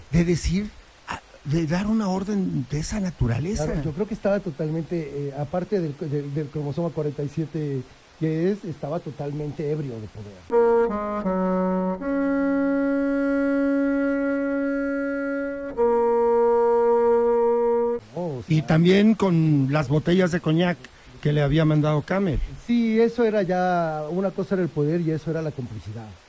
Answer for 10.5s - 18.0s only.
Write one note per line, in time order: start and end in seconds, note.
10.50 10.88 A#3
10.88 11.23 G#3
11.23 11.98 F#3
11.99 15.74 C#4
15.76 17.99 A#3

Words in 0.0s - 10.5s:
de decir, de dar una orden de esa naturaleza. Claro, yo creo que estaba totalmente, eh, aparte del, del- del cromosoma 47 que es, estaba totalmente ebrio de poder,